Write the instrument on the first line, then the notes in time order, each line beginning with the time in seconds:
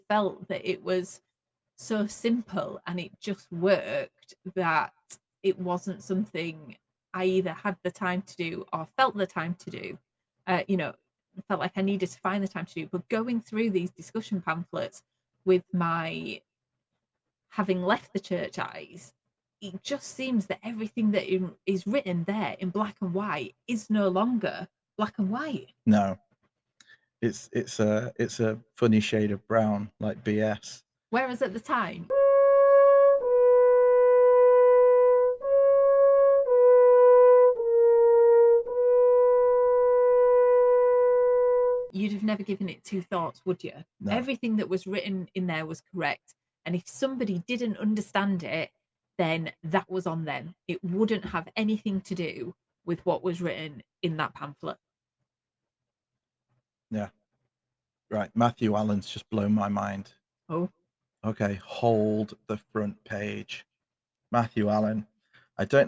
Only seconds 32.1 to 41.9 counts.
horn
32.10 C#5
33.21 B4
35.41 C#5
36.45 B4
37.55 A#4
38.66 B4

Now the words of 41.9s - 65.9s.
you'd have never given it two thoughts, would you? No. Everything that was written in there was correct. And if somebody didn't understand it, then that was on them. It wouldn't have anything to do with what was written in that pamphlet. Yeah. Right. Matthew Allen's just blown my mind. Oh. Okay. Hold the front page. Matthew Allen. I don't